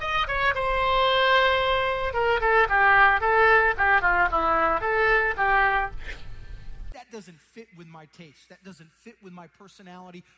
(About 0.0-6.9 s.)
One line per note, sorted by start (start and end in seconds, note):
0.00 0.27 D#5
0.27 0.54 C#5
0.54 2.13 C5
2.13 2.40 A#4
2.40 2.67 A4
2.69 3.20 G4
3.20 3.74 A4
3.77 4.01 G4
4.01 4.28 F4
4.31 4.80 E4
4.80 5.34 A4
5.36 5.90 G4